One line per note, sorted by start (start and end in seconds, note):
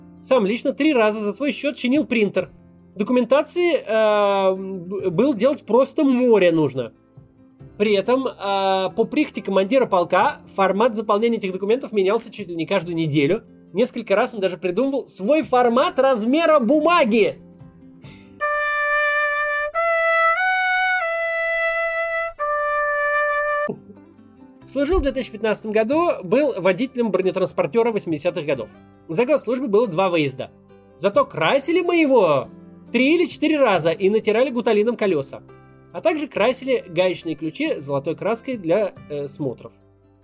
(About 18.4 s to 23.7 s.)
18.40 19.71 D5
19.74 20.36 E5
20.36 21.00 F#5
21.00 22.32 E5
22.39 23.67 D5